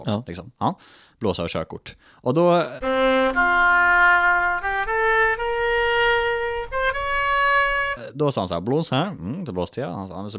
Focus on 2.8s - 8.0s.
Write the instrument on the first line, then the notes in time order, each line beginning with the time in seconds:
oboe
2.82 C4
3.34 F4
4.61 G4
4.86 A4
5.37 A#4
6.71 C5
6.93 C#5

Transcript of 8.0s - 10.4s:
då sa han så här, blås här, mm, då blåste jag, han sa, det ser